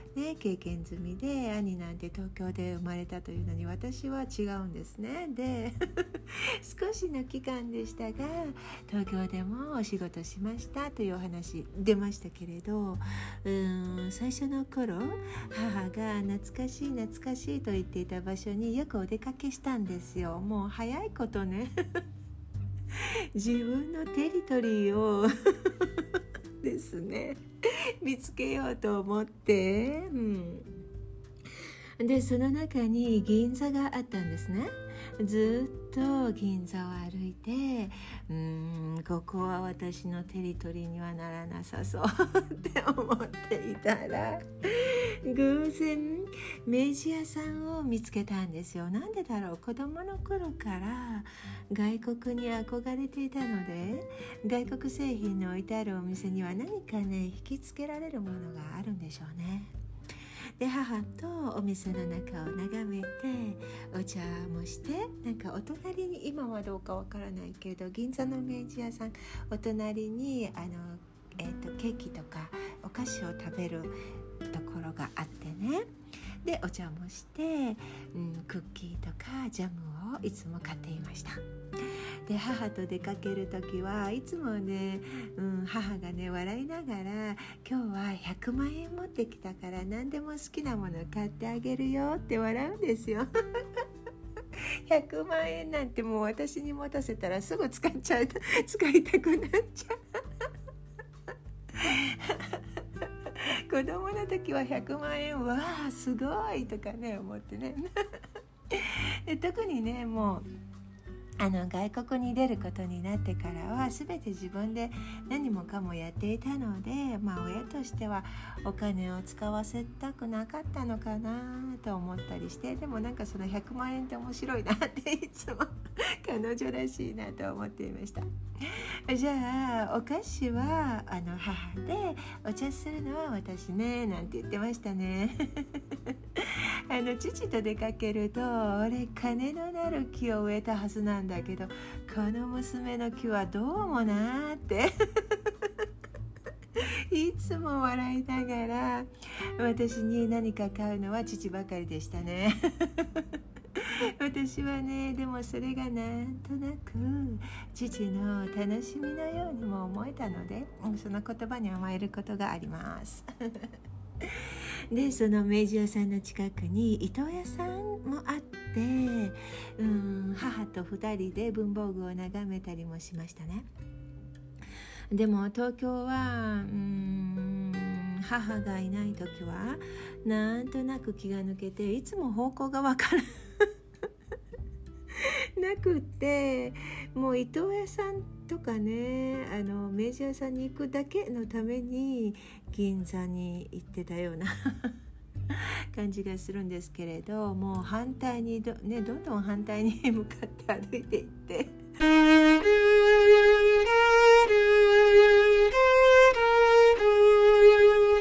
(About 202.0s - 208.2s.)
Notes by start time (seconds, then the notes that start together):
202.00 D#4
202.62 G#4
203.85 A#4
204.47 G#4
205.71 C5
206.34 A#4
206.98 G#4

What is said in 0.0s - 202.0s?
ね、経験済みで兄なんて東京で生まれたというのに私は違うんですね。で少しの期間でしたが東京でもお仕事しましたというお話出ましたけれどうん最初の頃母が懐かしい懐かしいと言っていた場所によくお出かけしたんですよ。もう早いことね。自分のテリトリーをですね。見つけようと思って、うん、でその中に銀座があったんですね。ずっと銀座を歩いてうんここは私のテリトリーにはならなさそうって思っていたら偶然明治屋さんを見つけたんですよ。なんでだろう？子供の頃から外国に憧れていたので外国製品の置いてあるお店には何かね引きつけられるものがあるんでしょうね。で母とお店の中を眺めてお茶もしてなんかお隣に今はどうかわからないけど銀座の明治屋さんお隣にあの、えーと、ケーキとかお菓子を食べるところがあってねでお茶もして、うん、クッキーとかジャムをいつも買っていました。で母と出かける時はいつもね、うん、母がね笑いながら「今日は100万円持ってきたから何でも好きなもの買ってあげるよ」って笑うんですよ。100万円なんてもう私に持たせたらすぐ使っちゃう 使いたくなっちゃう 子供の時は100万円わ あすごいとかね思ってね特にねもうあの外国に出ることになってからは全て自分で何もかもやっていたので、まあ、親としては お金を使わせたくなかったのかなと思ったりしてでもなんかその100万円って面白いなっていつも 彼女らしいなと思っていました。じゃあお菓子はあの母でお茶するのは私ねなんて言ってましたね。あの父と出かけると俺金のなる木を植えたはずなんだだけどこの娘の木はどうもなーって。いつも笑いながら私に何か買うのは父ばかりでしたね。私はねでもそれがなんとなく父の楽しみのようにも思えたのでその言葉に甘えることがあります。でその明治屋さんの近くに伊藤屋さんもあってで、うん、母と2人で文房具を眺めたりもしましたね。でも東京はうん母がいない時はなんとなく気が抜けていつも方向がわからなくってもう伊藤屋さんとかねあの明治屋さんに行くだけのために銀座に行ってたような。感じがするんですけれどもう反対にど,、ね、どんどん反対に向かって歩いていって